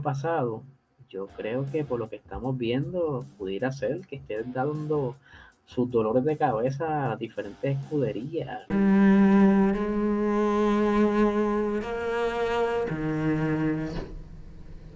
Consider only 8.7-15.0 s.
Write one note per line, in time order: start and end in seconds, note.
8.70 9.73 G3
9.73 11.81 G#3
11.81 12.87 A#3
12.90 13.95 D#3